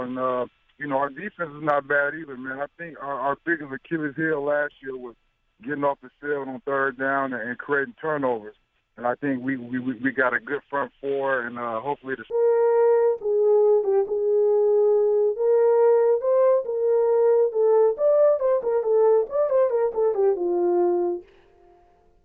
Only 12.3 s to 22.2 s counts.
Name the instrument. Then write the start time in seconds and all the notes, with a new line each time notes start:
horn
12.30 A#4
13.21 G#4
13.83 G4
14.07 G#4
15.36 A#4
16.20 C5
16.65 A#4
17.52 A4
17.97 D5
18.39 C5
18.63 A#4
18.83 A4
19.29 D5
19.49 C5
19.70 A#4
19.94 A4
20.14 G4
20.36 F4